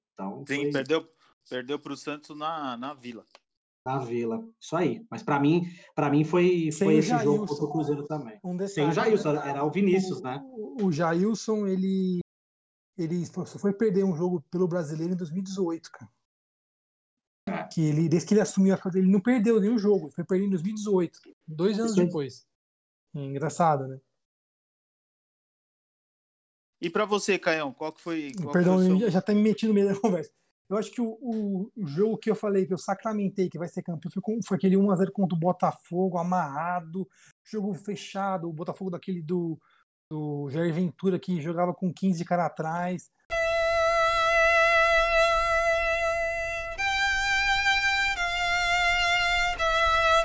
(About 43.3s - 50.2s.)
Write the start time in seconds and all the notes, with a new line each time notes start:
43.30 E5
46.77 G5
48.16 F5
49.59 E5